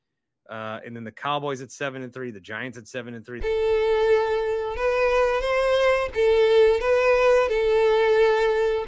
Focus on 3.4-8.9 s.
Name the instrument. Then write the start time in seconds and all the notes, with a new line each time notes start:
violin
3.42 A4
4.76 B4
5.41 C5
6.14 A4
6.80 B4
7.48 A4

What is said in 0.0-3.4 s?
Uh, and then the Cowboys at seven and three, the Giants at seven and three,